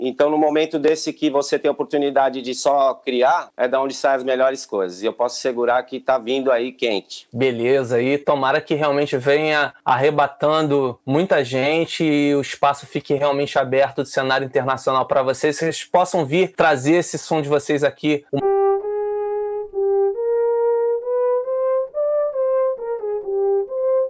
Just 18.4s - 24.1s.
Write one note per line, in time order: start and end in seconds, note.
18.40 18.80 G4
18.80 19.68 G#4
19.73 20.14 G4
20.14 21.02 A#4
21.02 21.44 B4
21.44 21.87 C5
21.93 22.33 D5
22.33 22.77 C5
22.78 22.99 A#4
22.99 23.21 G#4
23.23 23.67 G4
23.67 24.09 C5